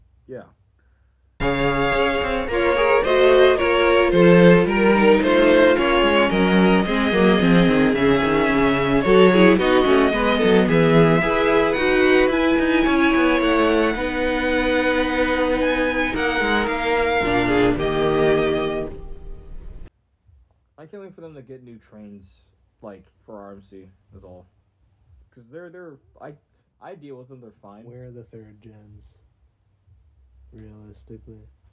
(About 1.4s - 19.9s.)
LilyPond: <<
  \new Staff \with { instrumentName = "violin" } { \time 4/4 \tempo 4 = 110 f''2 cis''4 dis''4 | cis''4 c''4 ais'4 c''4 | cis''4 dis''2. | e''2 cis''4 dis''4~ |
dis''4 e''2 fis''4 | gis''2 fis''2~ | fis''2 gis''4 fis''4 | f''2 dis''2 | }
  \new Staff \with { instrumentName = "violin" } { \time 4/4 cis''2 f'8 ais'8 c''4 | ais'4 a'4 ais'4 f'4~ | f'4 ais'4 gis'2~ | gis'2 a'8 gis'8 fis'4 |
b'8 a'8 gis'4 b'2~ | b'4 cis''2 b'4~ | b'2. ais'4~ | ais'4. gis'8 g'2 | }
  \new Staff \with { instrumentName = "viola" } { \time 4/4 gis'2 ais'8 gis'8 fis'4 | f'2~ f'8 dis'4. | cis'2 c'8 ais8 c'4 | cis'2 fis'8 e'8 dis'8 cis'8 |
b2 gis'4 fis'4 | e'2. dis'4~ | dis'1~ | dis'4 d'4 ais2 | }
  \new Staff \with { instrumentName = "cello" } { \time 4/4 cis4 cis'8 c'8 ais4 a4 | ais4 f4 g4 a4 | ais8 gis8 fis4 gis8 fis8 f8 dis8 | cis8 dis8 cis4 fis4 b8 a8 |
gis8 fis8 e4 e'4 dis'4 | e'8 dis'8 cis'8 b8 a4 b4~ | b2. ais8 gis8 | ais4 ais,4 dis2 | }
>>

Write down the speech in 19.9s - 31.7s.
I can't wait for them to get new trains, like for RMC. Is all. Because they're they're I I deal with them. They're fine. where are the third gens? Realistically,